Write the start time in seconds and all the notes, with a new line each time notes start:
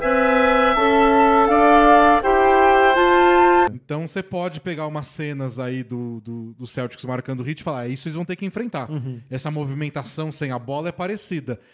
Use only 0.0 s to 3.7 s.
0.00 C4 B4 E5 G#5
0.74 C#4 A4 A5
1.47 D4 D5 F5
2.22 E4 G4 C5 G5
2.94 F4 A5